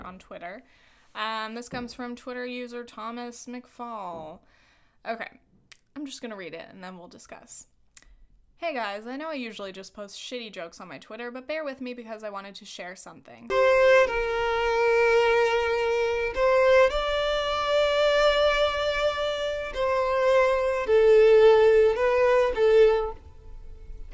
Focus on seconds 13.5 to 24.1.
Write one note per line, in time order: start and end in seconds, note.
13.50 14.06 C5
14.06 16.33 A#4
16.35 16.90 C5
16.90 19.73 D5
19.74 20.86 C5
20.86 21.95 A4
21.95 22.52 B4
22.55 23.12 A4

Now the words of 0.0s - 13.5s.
on Twitter. Um, this comes from Twitter user Thomas McFall. Okay, I'm just gonna read it and then we'll discuss. Hey guys, I know I usually just post shitty jokes on my Twitter, but bear with me because I wanted to share something.